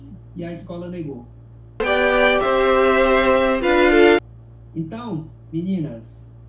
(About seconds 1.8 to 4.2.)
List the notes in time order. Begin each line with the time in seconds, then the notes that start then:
1.80 B3 G4 D5 G5
2.40 C4 C5 E5
3.60 D4 F4 B4 F5
3.90 A4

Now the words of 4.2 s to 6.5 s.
Então, meninas,